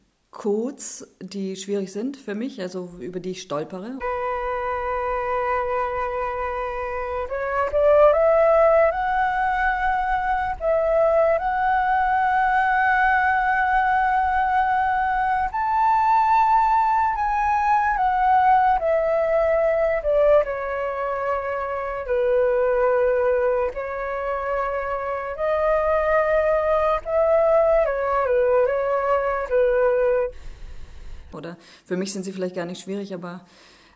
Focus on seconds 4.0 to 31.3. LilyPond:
\new Staff \with { instrumentName = "flute" } { \time 4/4 \tempo 4 = 73 b'1 | cis''8 d''8 e''4 fis''2 | e''4 fis''2.~ | fis''2 a''2 |
gis''4 fis''4 e''4. d''8 | cis''2 b'2 | cis''2 dis''2 | e''4 cis''8 b'8 cis''4 b'4 | }